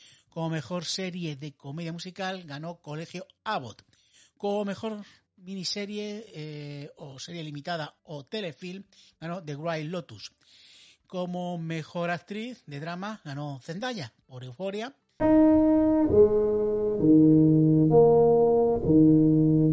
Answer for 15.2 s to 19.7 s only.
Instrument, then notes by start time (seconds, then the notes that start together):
tuba
15.20 D#4
16.10 G#3
16.99 D#3
17.89 A#3
18.84 D#3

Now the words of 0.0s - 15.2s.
Como mejor serie de comedia musical ganó Colegio Abbott. Como mejor miniserie eh, o serie limitada o telefilm ganó The Wild Lotus. Como mejor actriz de drama ganó Zendaya por Euphoria.